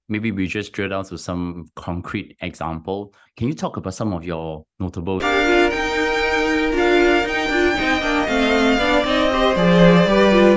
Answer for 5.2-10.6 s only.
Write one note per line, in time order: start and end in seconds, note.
5.20 5.72 D4
5.20 5.45 G4
5.20 7.76 A#4
5.20 5.70 F5
5.45 5.70 F4
5.70 6.71 D#4
5.70 6.72 D#4
5.70 6.72 G5
6.71 7.24 D4
6.71 7.23 F4
6.71 7.28 F5
7.24 7.49 D#4
7.24 7.51 D#4
7.24 8.27 G5
7.49 7.75 D4
7.49 7.74 F4
7.74 8.01 C4
7.74 8.00 D#4
7.74 8.79 D#5
8.01 8.27 A#3
8.01 8.27 D4
8.27 8.78 A3
8.27 8.78 C4
8.27 9.04 F5
8.78 9.03 B3
8.78 9.05 D4
8.78 9.30 D5
9.04 9.55 C4
9.04 9.30 D#4
9.04 9.56 D#5
9.30 9.56 G4
9.30 10.09 C5
9.55 10.05 F3
9.55 10.07 G#4
9.55 10.57 D5
10.05 10.56 G3
10.05 10.32 G4
10.05 10.57 B4
10.32 10.57 F4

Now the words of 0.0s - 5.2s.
maybe we just drill down to some concrete example. Can you talk about some of your notable